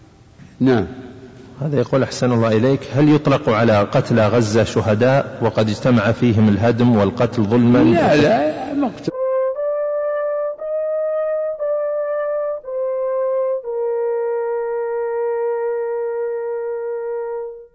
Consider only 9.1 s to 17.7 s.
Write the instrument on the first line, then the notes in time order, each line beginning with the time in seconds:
horn
9.10 C5
9.55 D5
10.58 D#5
11.59 D5
12.63 C5
13.63 A#4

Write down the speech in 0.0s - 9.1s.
نعم. هذا يقول أحسن الله إليك. هل يطلق على قتلى غزة شهداء وقد اجتمع فيهم الهدم والقتل ظلما؟ لا لا